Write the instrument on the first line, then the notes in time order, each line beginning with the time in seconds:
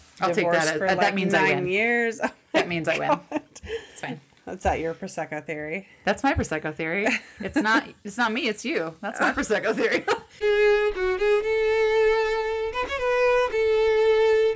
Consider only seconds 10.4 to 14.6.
violin
10.40 G#4
10.95 F#4
11.18 G#4
11.43 A4
12.73 B4
12.88 C#5
12.98 B4
13.51 A4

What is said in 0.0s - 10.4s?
I'll take that for that like means I nine win. years. Oh that means I win. It's fine. That's that your prosecco theory. That's my prosecco theory. It's not. It's not me. It's you. That's my prosecco theory.